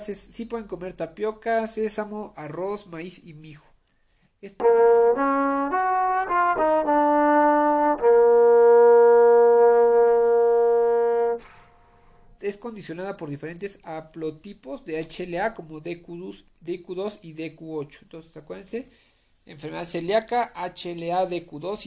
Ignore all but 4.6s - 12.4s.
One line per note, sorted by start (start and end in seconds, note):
4.60 5.15 A#3
5.15 5.71 C#4
5.71 6.27 F#4
6.28 6.56 F4
6.58 6.85 D#4
6.85 7.98 D4
7.99 11.38 A#3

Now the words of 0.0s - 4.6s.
si pueden comer tapioca, sésamo, arroz, maíz y mijo. Es,